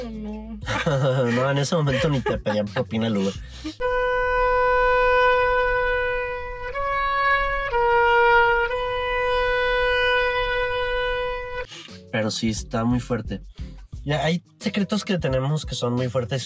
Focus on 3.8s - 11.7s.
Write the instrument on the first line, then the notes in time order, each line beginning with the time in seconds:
oboe
3.80 B4
6.73 C#5
7.71 A#4
8.69 B4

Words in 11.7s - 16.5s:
Pero sí está muy fuerte. Ya hay secretos que tenemos que son muy fuertes